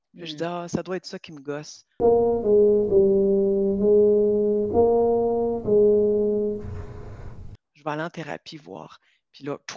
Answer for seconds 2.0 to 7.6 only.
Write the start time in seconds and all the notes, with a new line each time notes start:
2.00 A#3
2.43 G#3
2.89 G3
3.79 G#3
4.73 A#3
5.64 G#3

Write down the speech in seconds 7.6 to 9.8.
Je vais aller en thérapie voir. Puis là,